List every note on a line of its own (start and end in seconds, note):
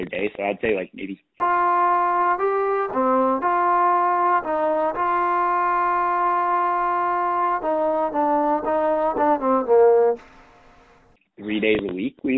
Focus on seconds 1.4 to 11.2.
1.40 2.38 F4
2.38 2.89 G4
2.93 3.41 C4
3.41 4.43 F4
4.43 4.94 D#4
4.95 7.61 F4
7.61 8.12 D#4
8.12 8.62 D4
8.65 9.15 D#4
9.17 9.39 D4
9.39 9.65 C4
9.65 10.16 A#3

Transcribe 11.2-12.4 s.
three days a week we